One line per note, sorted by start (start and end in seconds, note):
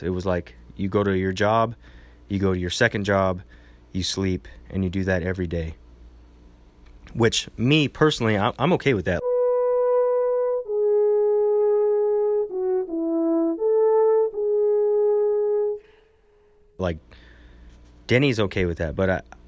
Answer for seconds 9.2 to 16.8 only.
9.20 10.65 B4
10.65 12.48 G#4
12.49 12.86 F#4
12.88 13.57 E4
13.57 14.31 A4
14.33 15.79 G#4